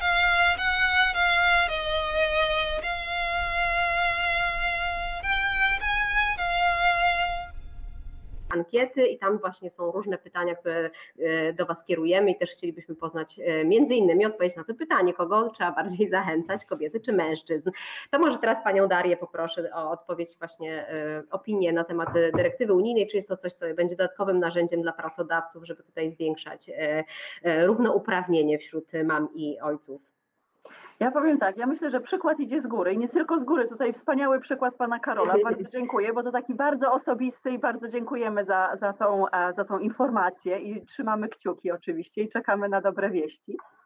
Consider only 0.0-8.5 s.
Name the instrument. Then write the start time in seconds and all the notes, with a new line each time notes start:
violin
0.00 F5
0.57 F#5
1.13 F5
1.68 D#5
2.82 F5
5.22 G5
5.80 G#5
6.37 F5